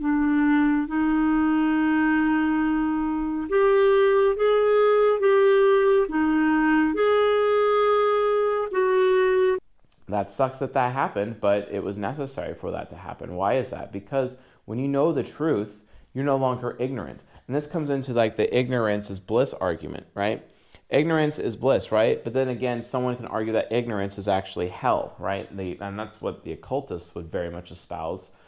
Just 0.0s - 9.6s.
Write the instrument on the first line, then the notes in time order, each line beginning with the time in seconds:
clarinet
0.00 D4
0.87 D#4
3.49 G4
4.36 G#4
5.19 G4
6.08 D#4
6.94 G#4
8.71 F#4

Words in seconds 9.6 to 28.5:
That sucks that that happened, but it was necessary for that to happen. Why is that? Because when you know the truth, you're no longer ignorant. And this comes into like the ignorance is bliss argument, right? Ignorance is bliss, right? But then again, someone can argue that ignorance is actually hell, right? and that's what the occultists would very much espouse